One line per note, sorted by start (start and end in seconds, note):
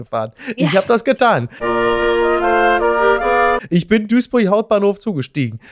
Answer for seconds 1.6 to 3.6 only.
1.60 2.00 A#2
1.60 2.99 F4
1.60 2.41 A#4
1.60 2.17 D5
2.00 2.40 A#3
2.21 2.39 D#5
2.39 2.79 A3
2.39 2.80 C5
2.39 2.79 F5
2.79 3.19 A#3
2.79 3.20 A#4
2.79 3.18 D5
2.99 3.19 G4
3.18 3.59 B3
3.18 3.59 G#4
3.18 3.59 D5
3.18 3.58 F5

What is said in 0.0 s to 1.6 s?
gefahren. Ja. Ich habe das getan.